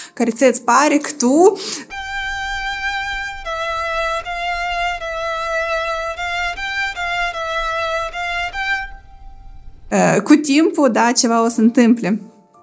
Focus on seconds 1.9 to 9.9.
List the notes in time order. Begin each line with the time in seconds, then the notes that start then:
1.90 G5
3.44 E5
4.24 F5
5.00 E5
6.16 F5
6.55 G5
6.95 F5
7.33 E5
8.12 F5
8.52 G5